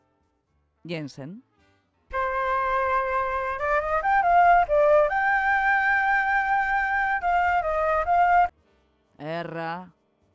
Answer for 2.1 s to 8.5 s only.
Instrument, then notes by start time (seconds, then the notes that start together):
flute
2.12 C5
3.59 D5
3.80 D#5
4.02 G5
4.22 F5
4.67 D5
5.08 G5
7.21 F5
7.62 D#5
8.05 F5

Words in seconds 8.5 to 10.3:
Erra.